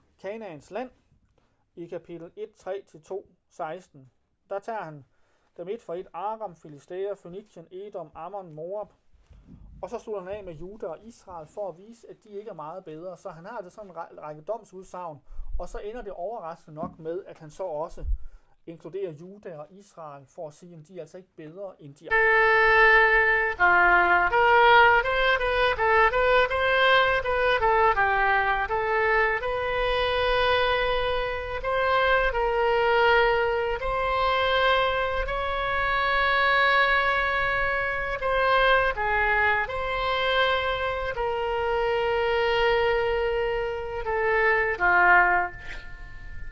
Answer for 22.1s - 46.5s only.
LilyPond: \new Staff \with { instrumentName = "oboe" } { \time 4/4 \tempo 4 = 82 a'2 f'4 ais'4 | c''8 b'8 a'8 b'8 c''4 b'8 a'8 | g'4 a'4 b'2~ | b'4 c''4 ais'2 |
c''2 cis''2~ | cis''2 c''4 gis'4 | c''2 ais'2~ | ais'2 a'4 f'4 | }